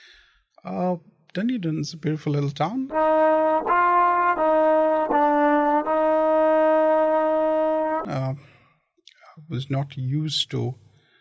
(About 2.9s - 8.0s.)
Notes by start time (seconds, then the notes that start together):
2.90 D#4
3.68 F4
4.37 D#4
5.12 D4
5.85 D#4